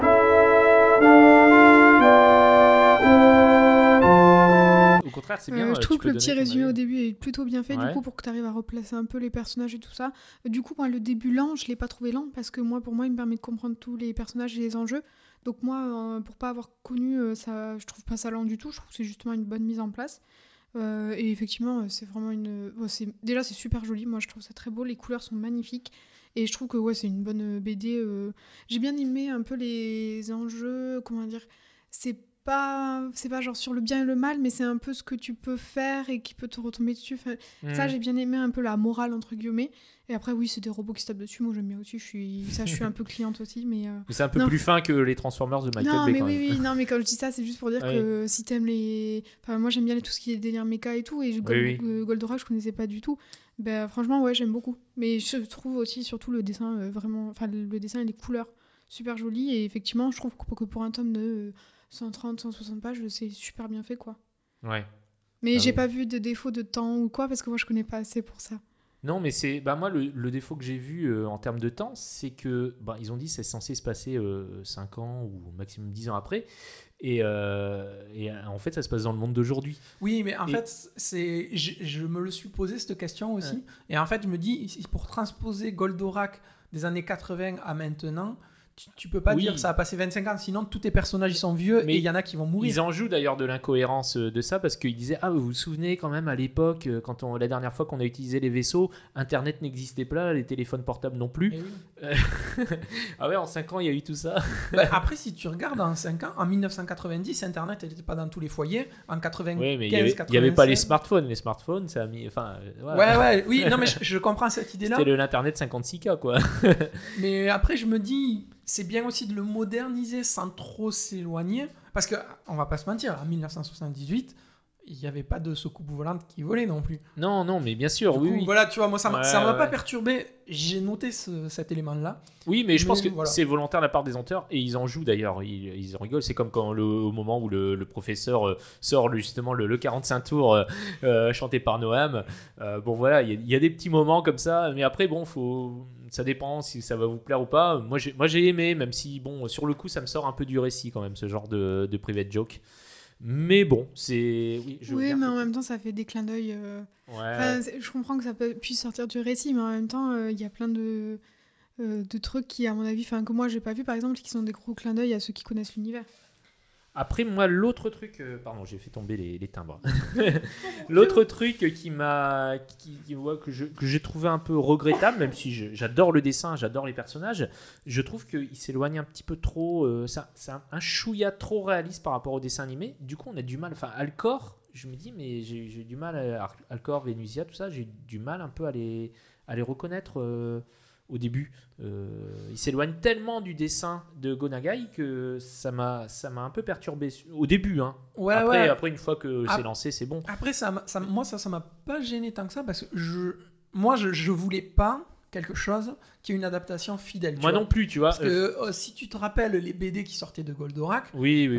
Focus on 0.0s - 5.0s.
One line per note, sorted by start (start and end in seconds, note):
0.00 0.99 C#4
0.00 1.00 E4
0.00 2.02 A4
0.00 1.01 E5
0.99 1.99 D4
0.99 1.50 D4
0.99 2.00 F5
1.50 3.00 F4
1.99 2.99 B3
1.99 3.02 D5
1.99 4.00 G5
3.01 4.03 C4
3.01 4.01 E4
3.01 5.01 C5
4.01 5.01 F3
4.01 4.50 F4
4.01 5.01 A5
4.50 5.00 E4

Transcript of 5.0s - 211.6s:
Au contraire, c'est Euh, bien. je trouve tu que le petit résumé au début est plutôt bien fait, Ouais. du coup, pour que tu arrives à replacer un peu les personnages et tout ça. Du coup, moi, le début lent, je l'ai pas trouvé lent parce que moi, pour moi, il me permet de comprendre tous les personnages et les enjeux. Donc moi, euh, pour pas avoir connu euh, ça, je trouve pas ça lent du tout. Je trouve que c'est justement une bonne mise en place. Euh, et effectivement, c'est vraiment une. déjà, c'est super joli. Moi, je trouve ça très beau. Les couleurs sont magnifiques. Et je trouve que c'est une bonne BD. J'ai bien aimé un peu les enjeux. Comment dire C'est pas, c'est pas genre sur le bien et le mal, mais c'est un peu ce que tu peux faire et qui peut te retomber dessus. Enfin, Ça, Hmm. j'ai bien aimé un peu la morale entre guillemets. Et après, oui, c'est des robots qui se tapent dessus. Moi, j'aime bien aussi. Je suis, ça, je suis un peu cliente aussi, mais. euh, Mais C'est un peu Non. plus fin que les Transformers de Michael non, Bay mais quand oui, même. oui, non, mais quand je dis ça, c'est juste pour dire Ouais. que si t'aimes les. Enfin, moi, j'aime bien tout ce qui est délire méca et tout, et je- Oui, euh, Goldorak, je connaissais pas du tout. Ben, franchement, ouais, j'aime beaucoup. Mais je trouve aussi, surtout, le dessin euh, vraiment. Enfin, le dessin et les couleurs super jolies, et effectivement, je trouve que pour un tome de 130, 160 pages, c'est super bien fait, quoi. Ouais. Mais Ah j'ai oui. pas vu de défaut de temps ou quoi, parce que moi, je connais pas assez pour ça. Non, mais c'est. Bah, moi, le, le défaut que j'ai vu euh, en termes de temps, c'est que. Bah, ils ont dit que c'est censé se passer 5 ans ou maximum 10 ans après. Et, euh, et euh, en fait, ça se passe dans le monde d'aujourd'hui. Oui, mais en Et- fait, c'est, je, je me le suis posé cette question aussi. Et en fait, je me dis, si pour transposer Goldorak des années 80 à maintenant, tu, tu peux pas Oui. dire que ça a passé 25 ans, sinon tous tes personnages ils sont vieux Mais et il y en a qui vont mourir. Ils en jouent d'ailleurs de l'incohérence euh, de ça parce qu'ils disaient Ah, vous vous souvenez quand même à l'époque, euh, quand on, la dernière fois qu'on a utilisé les vaisseaux, Internet n'existait pas, les téléphones portables non plus. Eh ah ouais, en 5 ans, il y a eu tout ça. Bah, après, si tu regardes en 5 ans, en 1990, Internet n'était pas dans tous les foyers. En 95, Oui, mais il y avait- pas les 96. smartphones. Les smartphones, ça a mis. Enfin, euh, voilà. Ouais, ouais, oui, non, mais je, je comprends cette idée-là. C'était l'Internet 56K, quoi. Mais après, je me dis, c'est bien aussi de le moderniser sans trop s'éloigner. Parce que, on va pas se mentir, en 1978, il n'y avait pas de soucoupe volante qui volait non plus. non, non, mais bien sûr, Du oui, coup, oui. Voilà, tu vois, moi, ça Ouais, ça m'a ouais, pas perturbé. J'ai noté ce- cet élément-là. Oui, mais je pense que voilà. c'est volontaire de la part des auteurs et ils en jouent d'ailleurs. Ils, ils en rigolent. C'est comme quand le, au moment où le, le professeur euh, sort justement le, le 45 tours euh, euh, chanté par Noam. Euh, bon, voilà, il y, a- il y a des petits moments comme ça, mais après, bon, faut. Ça dépend si ça va vous plaire ou pas. Moi, j'ai, moi, j'ai aimé, même si, bon, sur le coup, ça me sort un peu du récit quand même, ce genre de, de private joke. Mais bon, c'est. Oui, je Oui, mais en même temps, ça fait des clins d'œil. euh, Ouais. Enfin, c'est- je comprends que ça peut, puisse sortir du récit, mais en même temps, euh, il y a plein de, euh, de trucs qui, à mon avis, enfin, que moi, j'ai pas vu, par exemple, qui sont des gros clins d'œil à ceux qui connaissent l'univers. Après, moi, l'autre truc. euh, pardon, j'ai fait tomber les, timbres. l'autre truc qui m'a. Qui, que, que j'ai trouvé un peu regrettable, même si j'adore le dessin, j'adore les personnages, je trouve qu'il s'éloigne un petit peu trop. euh, ça- c'est un, un chouïa trop réaliste par rapport au dessin animé. Du coup, on a du mal. Enfin, Alcor, je me dis, mais j'ai du mal. À, Alcor, Venusia, tout ça, j'ai du mal un peu à les, à les reconnaître. euh, au début. Euh, il s'éloigne tellement du dessin de Gonagai que ça m'a ça m'a un peu perturbé au début. Hein. Ouais, après, ouais. après, une fois que c'est lancé, c'est bon. Après, ça, moi, ça, ça m'a pas gêné tant que ça parce que je, moi, je, je voulais pas quelque chose qui est une adaptation fidèle. Moi non plus, tu vois. Parce que euh, si tu te rappelles les BD qui sortaient de Goldorak, Oui, oui,